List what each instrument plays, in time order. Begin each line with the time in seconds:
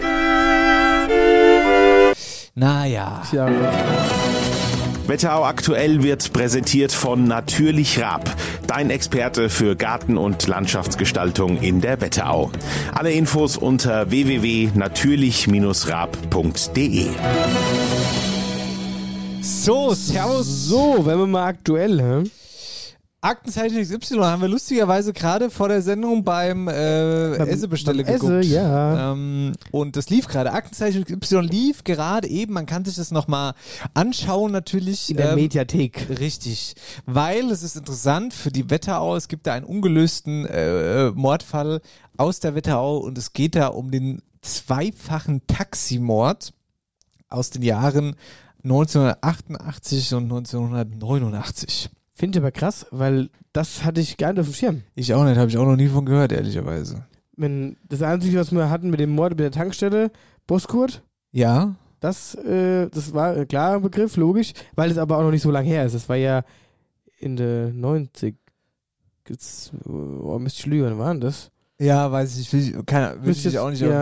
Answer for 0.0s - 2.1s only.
0.00 cello C#4, viola E4, violin E5 G5
1.07 cello D4, viola F4, violin A4 F5
1.63 viola G4, violin B4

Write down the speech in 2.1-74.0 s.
Naja. Ja, Wetterau aktuell wird präsentiert von Natürlich Raab, dein Experte für Garten- und Landschaftsgestaltung in der Wetterau. Alle Infos unter www.natürlich-raab.de. So, servus. So, wenn wir mal aktuell, hä? Aktenzeichen XY haben wir lustigerweise gerade vor der Sendung beim, äh, Beim- Essebestelle beim geguckt. Esse, ja. Ähm, und das lief gerade. Aktenzeichen XY lief gerade eben. Man kann sich das nochmal anschauen natürlich. In der ähm, Mediathek. Richtig. Weil es ist interessant für die Wetterau. Es gibt da einen ungelösten äh, Mordfall aus der Wetterau und es geht da um den zweifachen Taximord aus den Jahren 1988 und 1989. Finde ich aber krass, weil das hatte ich gar nicht auf dem Schirm. Ich auch nicht, habe ich auch noch nie von gehört, ehrlicherweise. Wenn das Einzige, was wir hatten mit dem Mord bei der Tankstelle, Boskurt, Ja, das, äh, das war ein klarer Begriff, logisch, weil es aber auch noch nicht so lange her ist. Das war ja in der 90. Jetzt, oh, müsste ich lügen, wann war denn das? ja, weiß ich, will ich, kann, will Müsste ich auch nicht auf ja.